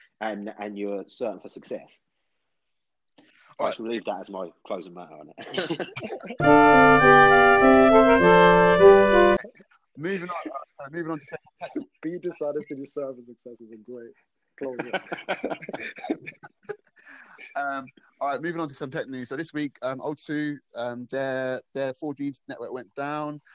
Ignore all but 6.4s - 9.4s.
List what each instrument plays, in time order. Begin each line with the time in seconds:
6.40 tuba D4, saxophone A4, oboe D5, clarinet F5
6.71 tuba C4
6.99 tuba B3, saxophone G4, clarinet G5
7.29 clarinet F5
7.59 tuba C4, clarinet E5
7.90 saxophone A4, oboe C5
8.05 saxophone A#4
8.19 tuba F3, saxophone A4, clarinet D5
8.78 tuba G3, saxophone G4, oboe B4
9.09 saxophone F4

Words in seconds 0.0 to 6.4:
and and you're certain for success. I Right. should leave that as my closing matter on it.